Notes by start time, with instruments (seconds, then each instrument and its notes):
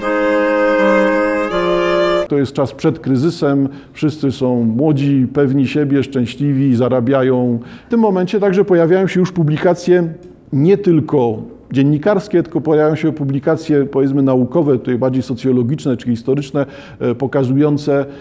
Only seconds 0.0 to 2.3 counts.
0.00 bassoon G#3, clarinet D#4, trumpet G#4, violin C5
0.77 bassoon G3
1.11 bassoon G#3
1.49 bassoon F3, clarinet F4, violin D5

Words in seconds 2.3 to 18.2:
To jest czas przed kryzysem, wszyscy są młodzi, pewni siebie, szczęśliwi, zarabiają. W tym momencie także pojawiają się już publikacje nie tylko dziennikarskie, tylko pojawiają się publikacje, powiedzmy, naukowe, tutaj bardziej socjologiczne czy historyczne, e, pokazujące